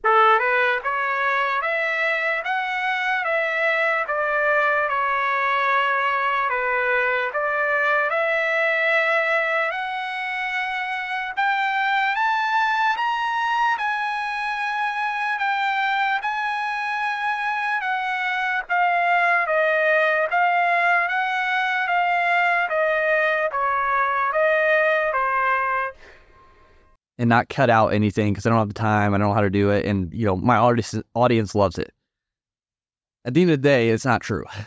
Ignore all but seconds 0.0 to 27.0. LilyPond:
\new Staff \with { instrumentName = "trumpet" } { \time 4/4 \tempo 4 = 74 a'8 b'8 cis''4 e''4 fis''4 | e''4 d''4 cis''2 | b'4 d''4 e''2 | fis''2 g''4 a''4 |
ais''4 gis''2 g''4 | gis''2 fis''4 f''4 | dis''4 f''4 fis''4 f''4 | dis''4 cis''4 dis''4 c''4 | }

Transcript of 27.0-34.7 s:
and not cut out anything because I don't have the time. I don't know how to do it, and you know, my audience audience loves it. At the end of the day, it's not true.